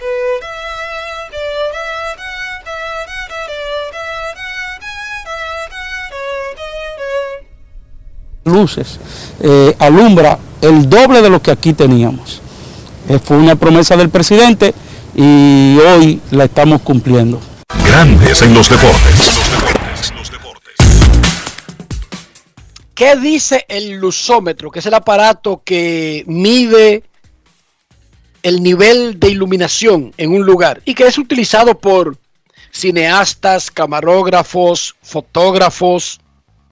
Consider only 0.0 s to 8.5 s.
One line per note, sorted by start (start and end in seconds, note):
0.00 0.41 B4
0.41 1.29 E5
1.32 1.72 D5
1.72 2.16 E5
2.17 2.61 F#5
2.65 3.06 E5
3.06 3.28 F#5
3.29 3.47 E5
3.47 3.91 D5
3.92 4.35 E5
4.35 4.79 F#5
4.81 5.25 G#5
5.25 5.69 E5
5.71 6.10 F#5
6.10 6.54 C#5
6.56 6.97 D#5
6.97 7.41 C#5